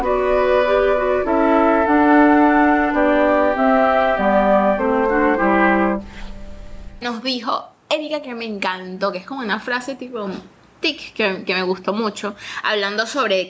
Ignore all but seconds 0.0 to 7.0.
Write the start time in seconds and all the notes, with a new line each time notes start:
0.00 B3 F#4 B4 D5
0.66 G4
0.96 F#4
1.23 C#4 E4 A4 E5
1.86 D4 F#5
2.92 B3 G4 D5
3.54 C4 E5
4.15 G3 B3 D5
4.77 A3 C4 C5
5.08 D4 F#4
5.36 G3 E4 G4